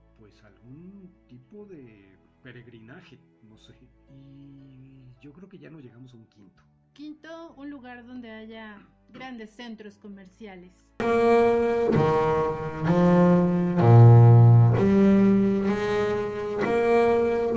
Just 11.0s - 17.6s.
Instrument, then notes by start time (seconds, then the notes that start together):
double bass
11.00 A#3
11.95 D#3
12.87 F3
13.80 A#2
14.77 G3
15.68 G#3
16.65 A#3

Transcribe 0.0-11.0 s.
pues algún tipo de peregrinaje, no sé. Y yo creo que ya no llegamos a un quinto. Quinto, un lugar donde haya grandes centros comerciales.